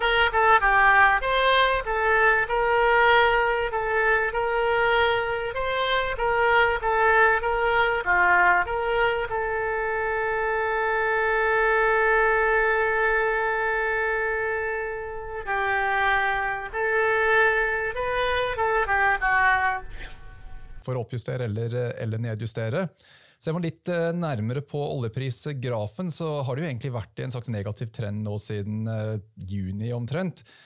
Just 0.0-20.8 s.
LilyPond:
\new Staff \with { instrumentName = "oboe" } { \time 4/4 \tempo 4 = 97 ais'8 a'8 g'4 c''4 a'4 | ais'2 a'4 ais'4~ | ais'4 c''4 ais'4 a'4 | ais'4 f'4 ais'4 a'4~ |
a'1~ | a'1~ | a'4 g'2 a'4~ | a'4 b'4 a'8 g'8 fis'4 | }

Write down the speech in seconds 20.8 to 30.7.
for å oppjustere eller, eller nedjustere. Ser man litt nærmere på oljeprisgrafen, så har det jo egentlig vært i en slags negativ trend nå siden juni omtrent.